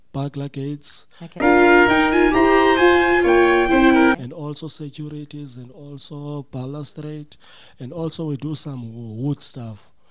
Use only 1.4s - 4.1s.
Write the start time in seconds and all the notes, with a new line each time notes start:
1.40 D4 F4 A#4 F5
1.86 D#4 G5
2.11 F4 G#5
2.31 E4 G4 C5 A#5
2.77 F4 G#5
3.23 A#3 C#5 G5
3.68 C4 E4 C5
3.94 A#4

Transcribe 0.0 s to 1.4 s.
burglar gates Okay.